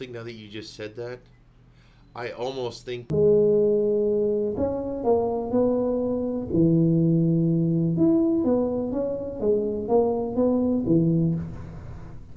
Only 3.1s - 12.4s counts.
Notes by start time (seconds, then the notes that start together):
3.10 G#3
4.57 C#4
5.03 A#3
5.51 B3
6.52 E3
7.97 E4
8.44 B3
8.92 C#4
9.40 G#3
9.88 A#3
10.36 B3
10.86 E3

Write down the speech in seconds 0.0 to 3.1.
think now that you just said that I almost think